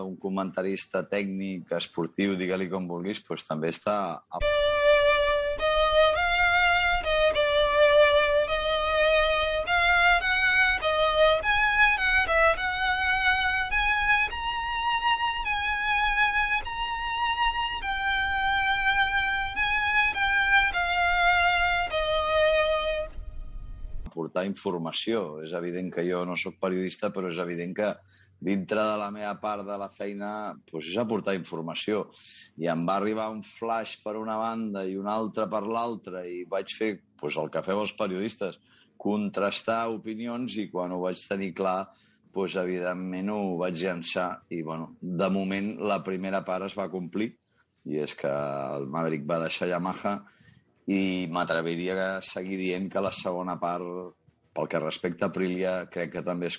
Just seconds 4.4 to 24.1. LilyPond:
\new Staff \with { instrumentName = "violin" } { \time 4/4 \tempo 4 = 103 d''2 dis''4 f''4~ | f''8 dis''8 d''2 dis''4~ | dis''4 f''4 fis''4 dis''4 | gis''4 fis''8 e''8 fis''2 |
gis''4 ais''2 gis''4~ | gis''4 ais''2 g''4~ | g''2 gis''4 g''4 | f''2 dis''2 | }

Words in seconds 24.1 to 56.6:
aportar informació. És evident que jo no sóc periodista, però és evident que dintre de la meva part de la feina doncs és aportar informació. I em va arribar un flash per una banda i un altre per l'altra i vaig fer doncs, el que feu els periodistes, contrastar opinions i quan ho vaig tenir clar doncs, evidentment ho vaig llançar i, bueno, de moment la primera part es va complir i és que el Maverick va deixar Yamaha i m'atreviria a seguir dient que la segona part, pel que respecta a Aprilia, crec que també es